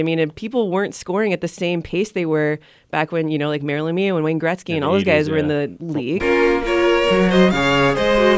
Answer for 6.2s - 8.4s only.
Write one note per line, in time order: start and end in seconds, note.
6.20 7.07 A#3
6.20 6.63 C#4
6.20 6.61 F4
6.20 6.63 A#4
6.63 7.08 F4
6.63 7.28 A#4
6.63 7.31 C#5
7.09 7.52 F#3
7.09 7.54 F#4
7.28 7.50 C5
7.28 7.50 D#5
7.50 7.96 C#3
7.50 8.17 G#4
7.50 7.94 C#5
7.50 7.94 F5
7.94 8.37 G#3
7.94 8.37 C5
7.94 8.37 D#5
8.17 8.37 F#4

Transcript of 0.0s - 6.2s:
I mean, and people weren't scoring at the same pace they were back when, you know, like Mario Lemieux and Wayne Gretzky In and all those 80s, guys were in the league.